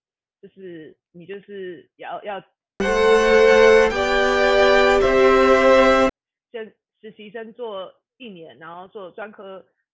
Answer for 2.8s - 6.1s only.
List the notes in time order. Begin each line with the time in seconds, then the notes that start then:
2.80 A3 A4 C5 F#5
3.90 B3 G4 D5 G5
5.00 C4 C5 E5